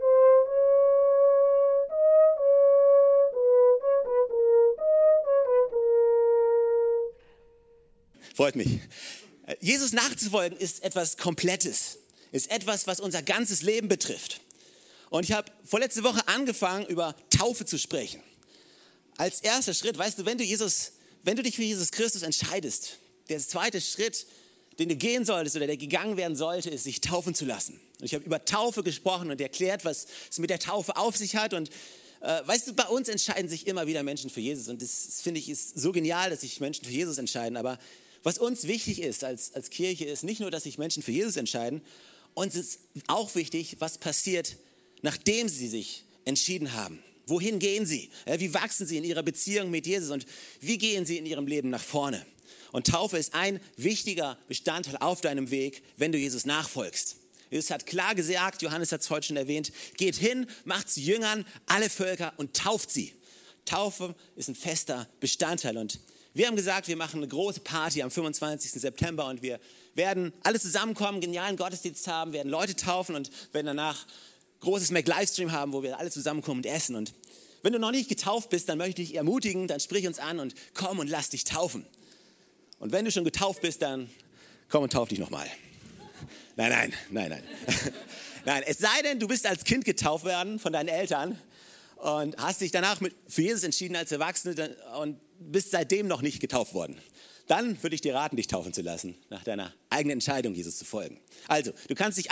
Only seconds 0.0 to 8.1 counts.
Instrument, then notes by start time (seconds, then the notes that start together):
horn
0.00 C5
0.45 C#5
1.89 D#5
2.37 C#5
3.32 B4
3.80 C#5
4.05 B4
4.29 A#4
4.77 D#5
5.24 C#5
5.45 B4
5.72 A#4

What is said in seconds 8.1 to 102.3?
freut mich. Äh, Jesus nachzufolgen ist etwas Komplettes, ist etwas, was unser ganzes Leben betrifft. Und ich habe vorletzte Woche angefangen, über Taufe zu sprechen. Als erster Schritt, weißt du, wenn du Jesus wenn du dich für Jesus Christus entscheidest, der zweite Schritt, den du gehen solltest oder der gegangen werden sollte, ist, sich taufen zu lassen. Und ich habe über Taufe gesprochen und erklärt, was es mit der Taufe auf sich hat. Und äh, weißt du, bei uns entscheiden sich immer wieder Menschen für Jesus. Und das, das finde ich ist so genial, dass sich Menschen für Jesus entscheiden. Aber was uns wichtig ist als, als Kirche, ist nicht nur, dass sich Menschen für Jesus entscheiden, uns ist auch wichtig, was passiert, nachdem sie sich entschieden haben. Wohin gehen sie? Wie wachsen sie in ihrer Beziehung mit Jesus und wie gehen sie in ihrem Leben nach vorne? Und Taufe ist ein wichtiger Bestandteil auf deinem Weg, wenn du Jesus nachfolgst. Jesus hat klar gesagt, Johannes hat es heute schon erwähnt, geht hin, macht zu Jüngern alle Völker und tauft sie. Taufe ist ein fester Bestandteil und wir haben gesagt, wir machen eine große Party am 25. September und wir werden alle zusammenkommen, genialen Gottesdienst haben, werden Leute taufen und werden danach großes Mac-Livestream haben, wo wir alle zusammenkommen und essen. Und wenn du noch nicht getauft bist, dann möchte ich dich ermutigen, dann sprich uns an und komm und lass dich taufen. Und wenn du schon getauft bist, dann komm und tauf dich nochmal. Nein, nein, nein, nein. nein, es sei denn, du bist als Kind getauft worden von deinen Eltern und hast dich danach für Jesus entschieden als Erwachsene und bist seitdem noch nicht getauft worden. Dann würde ich dir raten, dich taufen zu lassen, nach deiner eigenen Entscheidung, Jesus zu folgen. Also, du kannst dich